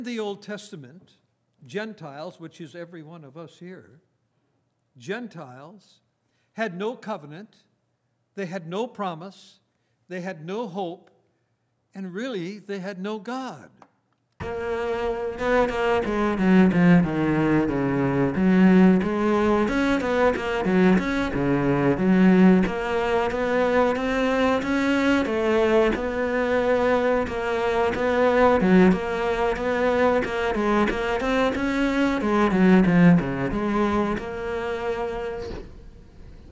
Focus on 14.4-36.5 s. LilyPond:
\new Staff \with { instrumentName = "cello" } { \time 4/4 \tempo 4 = 91 ais4. b8 ais8 gis8 fis8 f8 | dis4 cis4 fis4 gis4 | cis'8 b8 ais8 fis8 cis'8 cis4 fis8~ | fis8 ais4 b4 c'4 cis'8~ |
cis'8 a4 b2 ais8~ | ais8 b4 fis8 ais4 b4 | ais8 gis8 ais8 c'8 cis'4 gis8 fis8 | f8 cis8 gis4 ais2 | }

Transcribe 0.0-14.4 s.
the Old Testament, Gentiles, which is every one of us here, Gentiles had no covenant, they had no promise, they had no hope, and really they had no God.